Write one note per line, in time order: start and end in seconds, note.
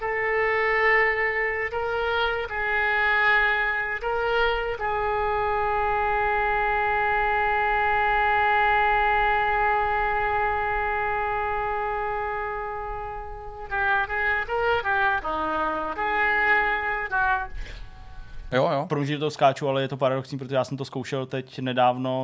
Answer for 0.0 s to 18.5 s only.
0.00 1.71 A4
1.71 2.47 A#4
2.49 4.01 G#4
4.01 4.77 A#4
4.78 13.70 G#4
13.70 14.07 G4
14.07 14.45 G#4
14.47 14.83 A#4
14.83 15.21 G4
15.21 15.96 D#4
15.96 17.10 G#4
17.10 17.48 F#4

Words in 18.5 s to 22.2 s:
Jo, jo. Pro mě to skáču, ale je to paradoxní, protože já jsem to zkoušel teď nedávno,